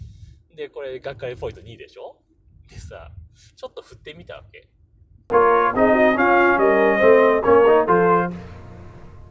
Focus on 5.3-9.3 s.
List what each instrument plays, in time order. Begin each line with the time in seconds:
5.30 tuba A#3, trombone F4, horn A#4, trumpet C#5
5.74 tuba C4, trombone D#4, horn G#4, trumpet D#5
5.92 horn F#4
6.14 trombone C#4, tuba C#4, horn F4, trumpet F5
6.57 tuba G3, horn A#4, trumpet D#5
6.97 tuba A3, trombone C4, horn C5
7.43 tuba A#3, trombone C#4, horn A#4, trumpet C#5
7.66 trombone D#4
7.85 tuba F3, trombone F4, horn A4, trumpet C5